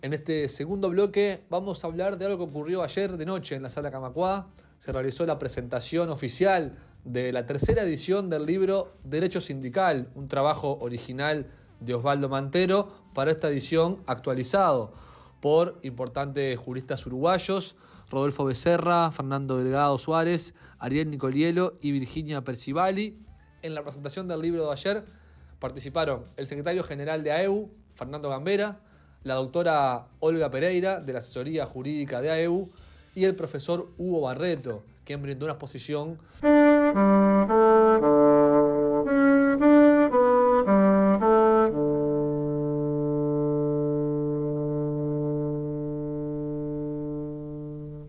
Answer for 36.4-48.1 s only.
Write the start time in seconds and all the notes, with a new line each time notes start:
36.43 D4
36.93 G3
37.47 A3
38.00 D3
39.04 C#4
39.59 D4
40.10 B3
40.65 G3
41.19 A3
41.69 D3